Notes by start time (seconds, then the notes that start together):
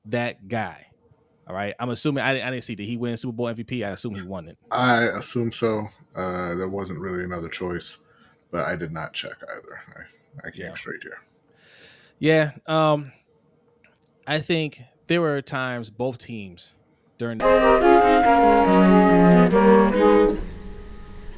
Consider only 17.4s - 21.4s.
17.40 C4 G#4 C5 D#5
17.61 G4 A#4
17.79 C#4 F4 G#4 F5
18.01 C4 D#4
18.23 A#3 C#4 A#4
18.41 G#3
18.64 F#3 D#5
18.87 G#4
19.09 F3
19.32 B3
19.49 G3 A#3 A#4 C#5
19.89 G#3 D#4 G#4 B4